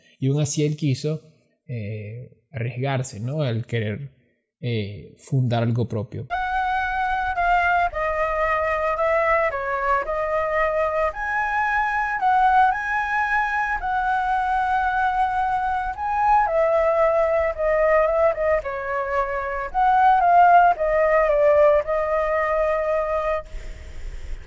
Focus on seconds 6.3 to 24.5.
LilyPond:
\new Staff \with { instrumentName = "flute" } { \time 4/4 \tempo 4 = 112 fis''2 f''4 dis''4~ | dis''4 e''4 cis''4 dis''4~ | dis''4 gis''2 fis''4 | gis''2 fis''2~ |
fis''2 gis''4 e''4~ | e''4 dis''4 e''8 dis''8 cis''4~ | cis''4 fis''4 f''4 dis''4 | d''4 dis''2. | }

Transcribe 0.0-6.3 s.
y aún así él quiso eh, arriesgarse, ¿no? Al querer eh, fundar algo propio.